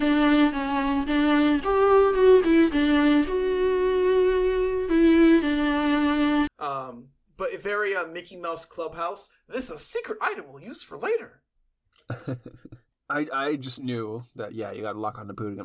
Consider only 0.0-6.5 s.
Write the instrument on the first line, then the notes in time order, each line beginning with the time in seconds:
viola
0.00 D4
0.52 C#4
1.06 D4
1.63 G4
2.14 F#4
2.44 E4
2.72 D4
3.27 F#4
4.89 E4
5.42 D4